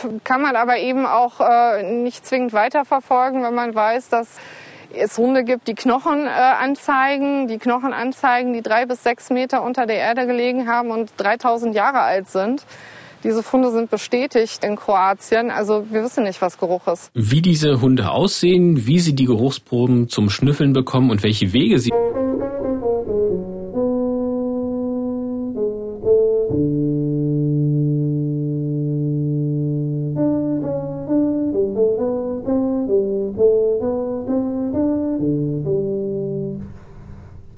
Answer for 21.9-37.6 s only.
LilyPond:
\new Staff \with { instrumentName = "tuba" } { \time 4/4 \tempo 4 = 131 ais8 c'8 cis'8 c'8 ais8 gis8 fis4 | b1 | gis4 a4 d2~ | d1~ |
d2 d'4 cis'4 | d'4 g8 a8 b4 c'4 | g4 a4 b4 c'4 | d'4 d4 g2 | }